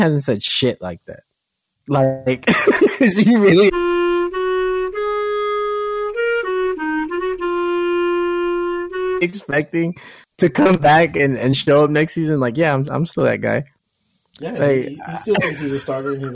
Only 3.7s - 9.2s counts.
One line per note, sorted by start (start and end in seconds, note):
3.71 4.30 F4
4.30 4.92 F#4
4.92 6.14 G#4
6.14 6.43 A#4
6.43 6.74 F#4
6.76 7.06 D#4
7.08 7.19 F4
7.19 7.34 F#4
7.38 8.90 F4
8.90 9.20 F#4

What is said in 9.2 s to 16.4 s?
expecting to come back and, and show up next season? Like, yeah, I'm I'm still that guy. Yeah, Hey, he, he still thinks he's a starter in his